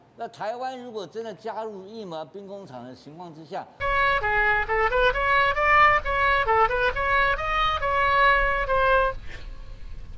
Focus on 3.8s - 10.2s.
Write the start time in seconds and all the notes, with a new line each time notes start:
3.80 C#5
4.21 G#4
4.68 A4
4.90 B4
5.13 C#5
5.55 D5
6.04 C#5
6.46 A4
6.69 B4
6.95 C#5
7.37 D#5
7.80 C#5
8.67 C5